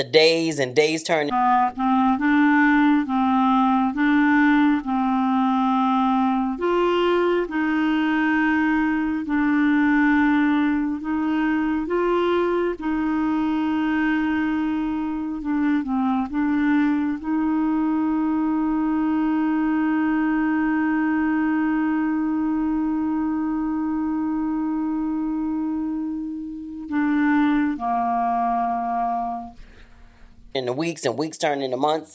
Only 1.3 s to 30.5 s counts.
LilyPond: \new Staff \with { instrumentName = "clarinet" } { \time 4/4 \tempo 4 = 68 b8 c'8 d'4 c'4 d'4 | c'2 f'4 dis'4~ | dis'4 d'2 dis'4 | f'4 dis'2. |
d'8 c'8 d'4 dis'2~ | dis'1~ | dis'1~ | dis'4 d'4 ais2 | }